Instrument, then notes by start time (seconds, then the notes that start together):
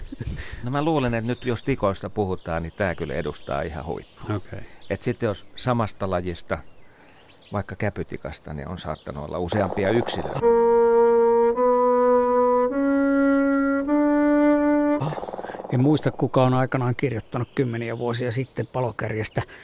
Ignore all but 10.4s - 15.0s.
bassoon
10.40 A#3
11.54 B3
12.69 C#4
13.86 D4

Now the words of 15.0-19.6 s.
Oh. En muista, kuka on aikanaan kirjoittanut kymmeniä vuosia sitten palokärjestä